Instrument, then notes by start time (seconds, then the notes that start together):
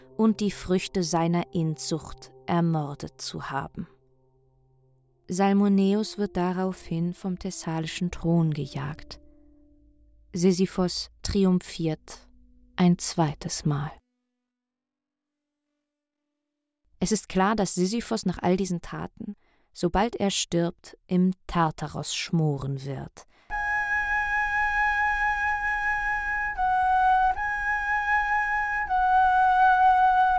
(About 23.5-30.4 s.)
flute
23.50 G#5
26.56 F#5
27.35 G#5
28.87 F#5